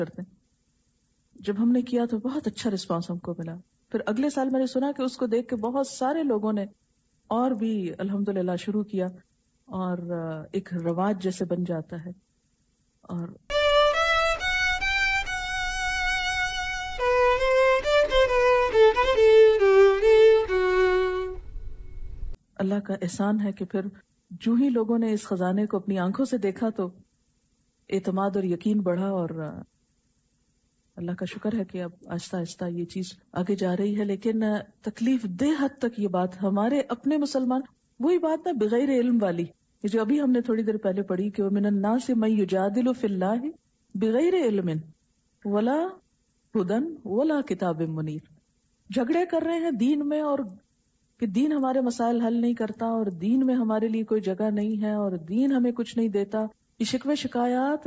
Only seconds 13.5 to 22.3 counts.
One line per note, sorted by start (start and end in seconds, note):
13.50 13.93 D5
13.93 14.37 E5
14.40 14.80 F#5
14.80 15.24 G5
15.26 16.98 F#5
16.98 17.38 B4
17.38 17.82 C5
17.83 18.05 D5
18.10 18.27 C5
18.27 18.71 B4
18.72 18.94 A4
18.94 19.04 B4
19.04 19.15 C5
19.15 19.59 A4
19.59 20.01 G4
20.01 20.44 A4
20.48 21.35 F#4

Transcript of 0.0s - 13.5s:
کرتے ہیں۔ جب ہم نے کیا تو بہت اچھا رسپانس ہم کو ملا۔ پھر اگلے سال میں نے سنا کہ اس کو دیکھ کے بہت سارے لوگوں نے اور بھی الحمد للہ شروع کیا اور ایک رواج جیسے بن جاتا ہے اور